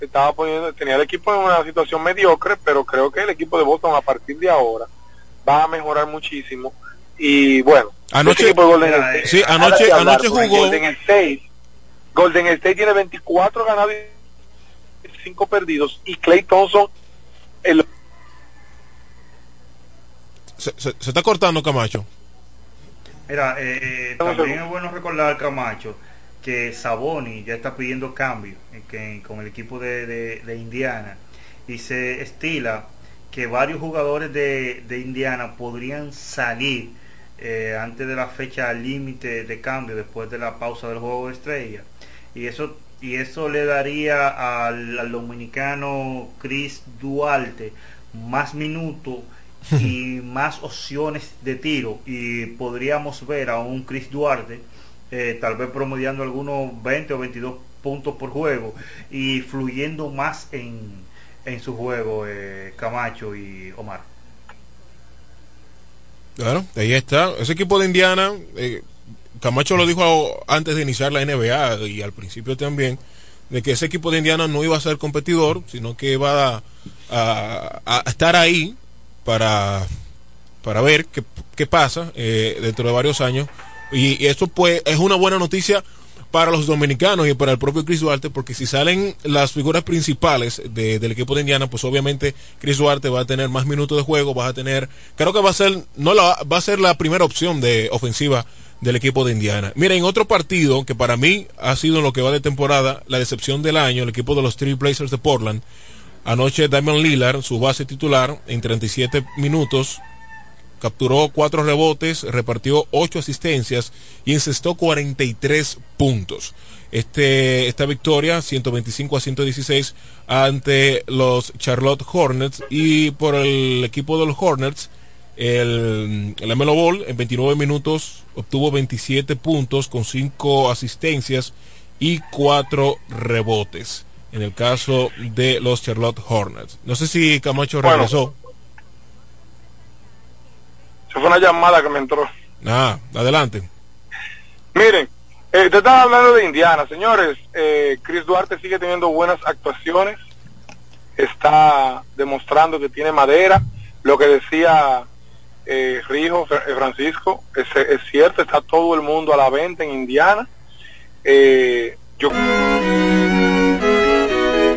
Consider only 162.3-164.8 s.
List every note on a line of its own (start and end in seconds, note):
162.30 162.81 G#3
162.30 162.54 B3
162.30 163.29 B4
162.30 162.81 F5
162.57 162.80 C#4
162.80 163.78 F#3
162.80 163.29 D#4
162.80 163.80 F#5
163.29 163.78 C#4
163.29 163.78 A#4
163.79 164.04 G#3
163.79 164.03 B3
163.79 164.29 G#4
163.79 164.26 E5
164.03 164.29 A#3
164.03 164.27 C#4
164.26 164.77 B3
164.26 164.52 D#4
164.26 164.51 F#4
164.26 164.75 D#5
164.51 164.77 E4
164.51 164.76 G#4